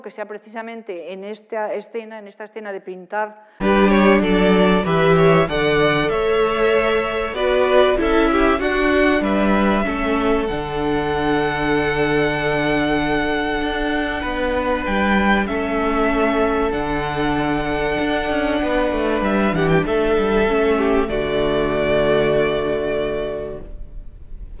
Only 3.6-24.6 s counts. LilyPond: <<
  \new Staff \with { instrumentName = "violin" } { \time 4/4 \tempo 4 = 96 b'8 cis''8 d''4 e''4 fis''4 | e''2 d''4 e''4 | fis''4 e''2 fis''4~ | fis''1~ |
fis''2 g''4 e''4~ | e''4 fis''2.~ | fis''4 e''8 fis''16 g''16 e''2 | d''1 | }
  \new Staff \with { instrumentName = "violin" } { \time 4/4 g'4 a'4 b'8 cis''8 d''4 | cis''2 b'4 a'8 g'8 | fis'4 b'4 a'2~ | a'1~ |
a'4 b'2 a'4~ | a'1 | b'4. g'8 a'4. g'8 | fis'1 | }
  \new Staff \with { instrumentName = "viola" } { \time 4/4 d'2 g'4 a'4~ | a'2 fis'4 e'4 | d'2 cis'4 d'4~ | d'1~ |
d'2. cis'4~ | cis'4 d'2.~ | d'2. cis'4 | a1 | }
  \new Staff \with { instrumentName = "cello" } { \time 4/4 g4 fis4 e4 d4 | a2 b4 cis'4 | d'4 g4 a4 d4~ | d1 |
d'4 b4 g4 a4~ | a4 d2 d'8 cis'8 | b8 a8 g8 e8 a8 g8 a4 | d1 | }
>>